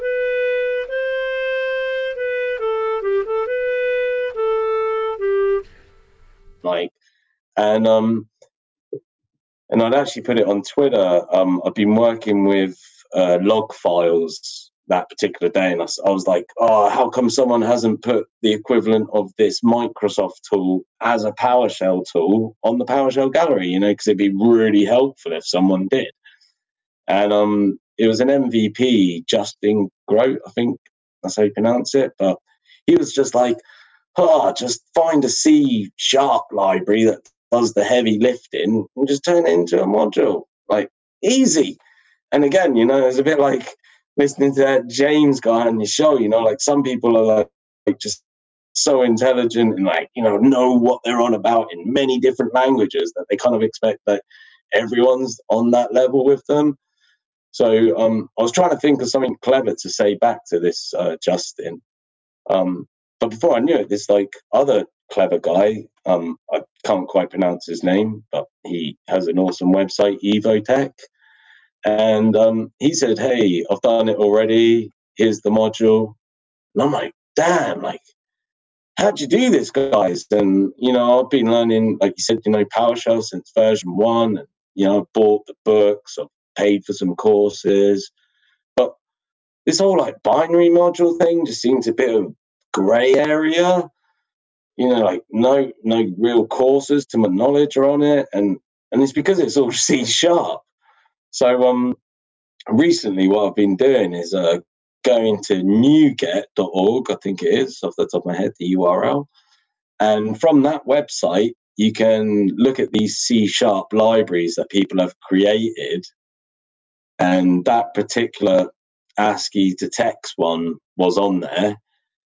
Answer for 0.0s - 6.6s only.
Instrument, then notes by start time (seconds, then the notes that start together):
clarinet
0.00 B4
0.88 C5
2.16 B4
2.59 A4
3.02 G4
3.25 A4
3.46 B4
4.34 A4
5.18 G4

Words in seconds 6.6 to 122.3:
Like, and um, and I'd actually put it on Twitter. Um, I've been working with uh, log files that particular day, and I, I, was like, "Oh, how come someone hasn't put the equivalent of this Microsoft tool as a PowerShell tool on the PowerShell gallery?" You know, because it'd be really helpful if someone did. And um, it was an MVP, Justin Grote, I think that's how you pronounce it, but he was just like, "Oh, just find a C sharp library that does the heavy lifting and just turn it into a module. Like easy. And again, you know, it's a bit like listening to that James guy on your show, you know, like some people are like, like just so intelligent and like, you know, know what they're on about in many different languages that they kind of expect that everyone's on that level with them. So um, I was trying to think of something clever to say back to this uh, Justin. Um, but before I knew it, this like other clever guy. Um, I can't quite pronounce his name, but he has an awesome website, Evotec. And um, he said, Hey, I've done it already. Here's the module. And I'm like, damn, like, how'd you do this, guys? And, you know, I've been learning, like you said, you know, PowerShell since version one. And you know, I've bought the books, I've paid for some courses, but this whole like binary module thing just seems a bit of grey area. You know, like no no real courses to my knowledge are on it, and and it's because it's all C sharp. So um, recently what I've been doing is uh going to NuGet.org, I think it is off the top of my head, the URL, and from that website you can look at these C sharp libraries that people have created, and that particular ASCII to text one was on there.